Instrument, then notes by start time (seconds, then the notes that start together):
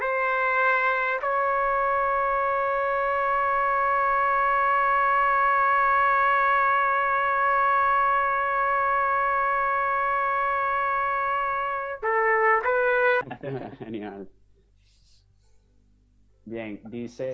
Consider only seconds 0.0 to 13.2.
trumpet
0.00 C5
1.22 C#5
12.03 A4
12.64 B4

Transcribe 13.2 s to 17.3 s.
Genial. Bien, dice...